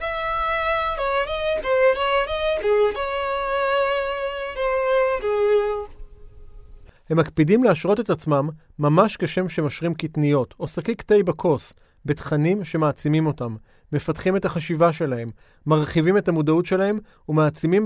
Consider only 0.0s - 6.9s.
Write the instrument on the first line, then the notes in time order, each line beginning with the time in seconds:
violin
0.00 E5
0.98 C#5
1.26 D#5
1.63 C5
1.95 C#5
2.26 D#5
2.62 G#4
2.95 C#5
4.55 C5
5.21 G#4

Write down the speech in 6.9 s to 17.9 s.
הם מקפידים להשרות את עצמם ממש כשם שמשרים קטניות, או שקיק תה בכוס, בתכנים שמעצימים אותם, מפתחים את החשיבה שלהם, מרחיבים את המודעות שלהם ומעצימים